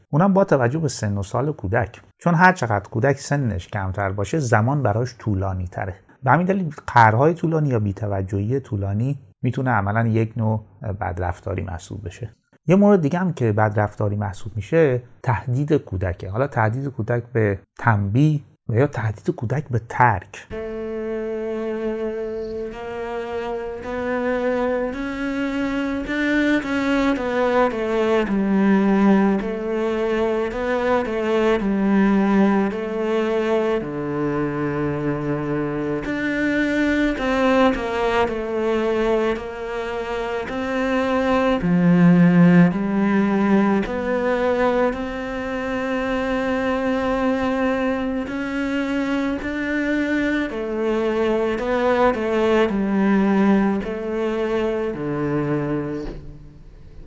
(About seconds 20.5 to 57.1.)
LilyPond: \new Staff \with { instrumentName = "cello" } { \time 4/4 \tempo 4 = 54 a2 ais4 b4 | cis'4 d'8 cis'8 b8 a8 g4 | a4 b8 a8 g4 a4 | d2 d'4 c'8 ais8 |
a4 ais4 c'4 f4 | g4 b4 c'2~ | c'4 cis'4 d'4 a4 | b8 a8 g4 a4 d4 | }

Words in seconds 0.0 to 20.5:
اونم با توجه به سن و سال کودک. چون هر چقدر کودک سنش کمتر باشه زمان براش طولانی تره. به همین دلیل قرهای طولانی یا بیتوجهی طولانی می‌تونه عملا یک نوع بدرفتاری محسوب بشه. یه مورد دیگه هم که بدرفتاری محسوب میشه تهدید کودکه. حالا تهدید کودک به تنبیه یا تهدید کودک به ترک.